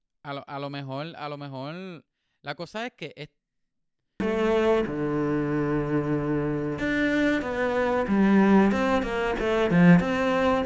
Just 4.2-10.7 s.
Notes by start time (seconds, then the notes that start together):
4.20 A3
4.86 D3
6.78 D4
7.41 B3
8.07 G3
8.71 C4
9.02 A#3
9.39 A3
9.70 F3
9.99 C4